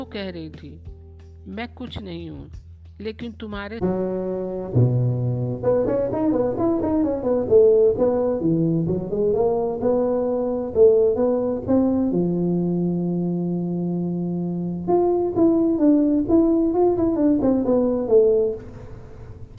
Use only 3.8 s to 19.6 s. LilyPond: \new Staff \with { instrumentName = "tuba" } { \time 4/4 \tempo 4 = 130 fis2 b,2 | b8 cis'8 dis'8 b8 e'8 dis'8 cis'8 b8 | a4 b4 e4 fis8 gis8 | ais4 b2 a4 |
b4 c'4 f2~ | f1 | f'4 e'4 d'4 e'4 | f'8 e'8 d'8 c'8 b4 a4 | }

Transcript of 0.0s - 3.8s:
कह रही थी, मैं कुछ नहीं हूँ। लेकिन तुम्हारे